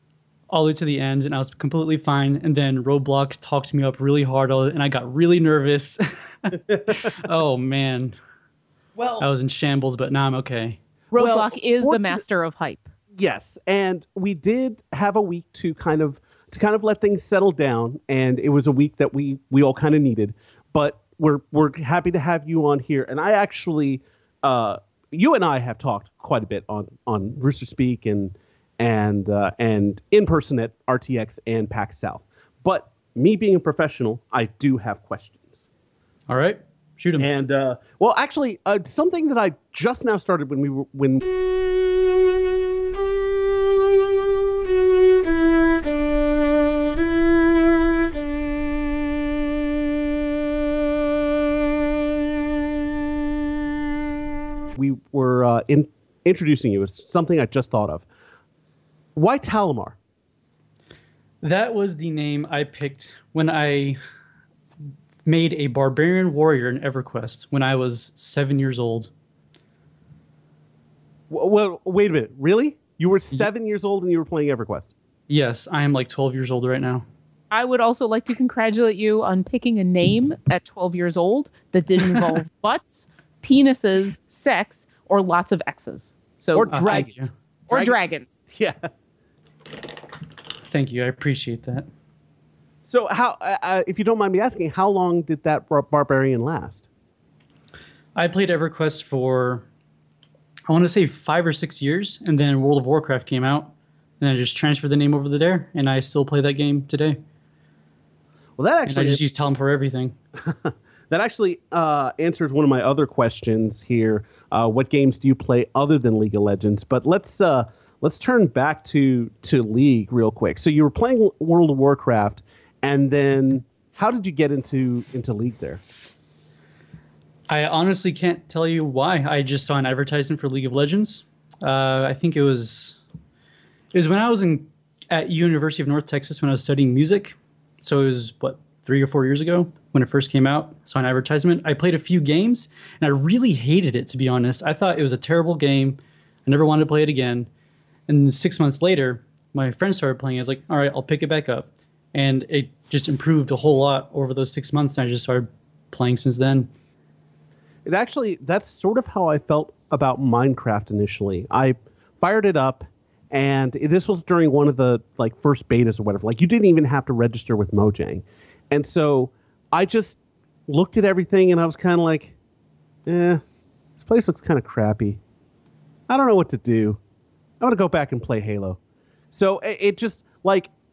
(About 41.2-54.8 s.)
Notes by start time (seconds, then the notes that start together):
41.20 F#4
42.94 G4
44.65 F#4
45.24 E4
45.84 D4
46.96 E4
48.12 D4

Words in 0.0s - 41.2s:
all the way to the end, and I was completely fine. And then Roadblock talked me up really hard, and I got really nervous. oh man, Well, I was in shambles, but now I'm okay. Roadblock Well, is the master of hype. Yes, and we did have a week to kind of to kind of let things settle down, and it was a week that we we all kind of needed. But we're we're happy to have you on here, and I actually, uh, you and I have talked quite a bit on on Rooster Speak and and uh, and in person at RTX and PAX South. But me being a professional, I do have questions. All right, shoot him. And uh, well, actually, uh, something that I just now started when we were when